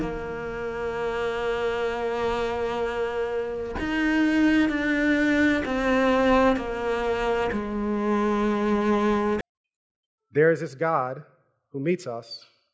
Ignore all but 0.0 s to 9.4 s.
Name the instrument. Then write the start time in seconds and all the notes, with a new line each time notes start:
cello
0.00 A#3
3.79 D#4
4.69 D4
5.65 C4
6.56 A#3
7.52 G#3